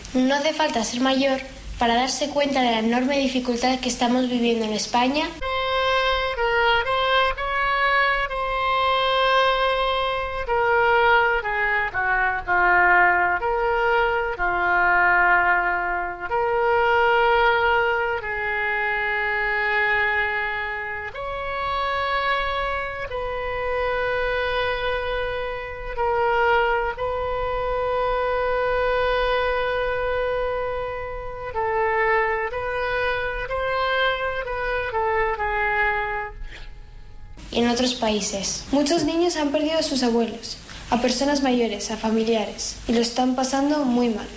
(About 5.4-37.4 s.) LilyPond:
\new Staff \with { instrumentName = "oboe" } { \time 4/4 \tempo 4 = 62 c''4 ais'8 c''8 cis''4 c''4~ | c''4~ c''16 ais'4 gis'8 fis'8 f'8.~ | f'16 ais'4 f'2 ais'8.~ | ais'4~ ais'16 gis'2~ gis'8.~ |
gis'16 cis''2 b'4.~ b'16~ | b'4~ b'16 ais'4 b'4.~ b'16~ | b'2. a'4 | b'4 c''4 b'8 a'8 gis'4 | }